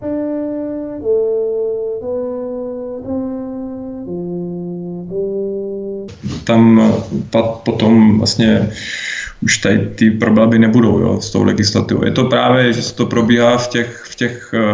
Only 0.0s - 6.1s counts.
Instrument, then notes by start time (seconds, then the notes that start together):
tuba
0.00 D4
1.01 A3
2.01 B3
3.04 C4
4.06 F3
5.09 G3